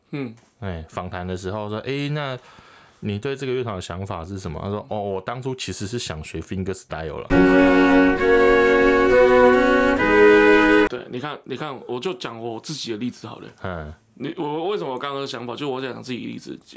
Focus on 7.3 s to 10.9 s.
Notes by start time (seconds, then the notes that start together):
7.30 F#3 A#3 C#4 F#4
8.15 A#3 C#4 F#4 C#5
9.09 B3 F#4
9.53 C#4
9.97 G#3 D#4 G#4 B4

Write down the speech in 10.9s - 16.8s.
对，你看，你看，我就讲我自己的例子好了。嗯你我为什么我刚刚的想法，就是我在讲自己的例子。